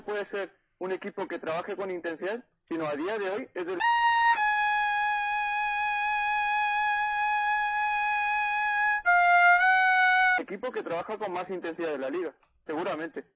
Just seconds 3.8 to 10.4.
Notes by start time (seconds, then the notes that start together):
3.80 A#5
4.35 G#5
9.05 F5
9.59 F#5